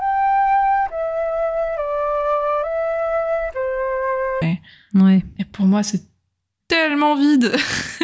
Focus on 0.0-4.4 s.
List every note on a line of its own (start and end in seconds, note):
0.00 0.88 G5
0.90 1.77 E5
1.77 2.62 D5
2.62 3.51 E5
3.54 4.42 C5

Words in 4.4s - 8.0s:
Et, ouais. et pour moi, c'est tellement vide.